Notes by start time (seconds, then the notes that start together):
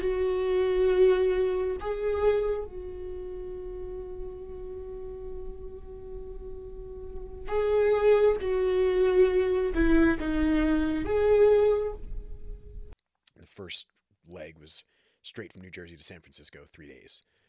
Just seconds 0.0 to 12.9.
0.00 F#4
1.80 G#4
2.64 F#4
7.48 G#4
8.41 F#4
9.74 E4
10.19 D#4
11.04 G#4